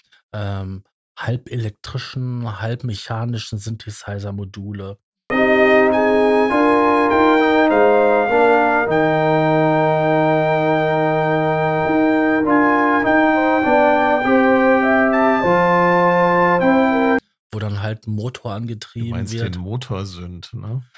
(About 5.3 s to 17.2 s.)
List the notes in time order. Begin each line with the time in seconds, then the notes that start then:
5.30 C4 D#4 G4 D#5
5.92 G#4 G#5
6.49 D4 F4 A#4
7.09 D#4 G5
7.39 D#4
7.68 G#3 C5 F5
8.28 A#3 D4 A#4
8.86 D#3 D#4 G5
11.85 D#4
12.44 D4 F4 G#5
13.02 D#4 G5
13.34 C5
13.62 B3 D4 D5
14.24 C4 G4 C5
14.82 E5
15.12 A5
15.41 F3 F4 C5
16.59 C4 E4 G5
16.91 A#4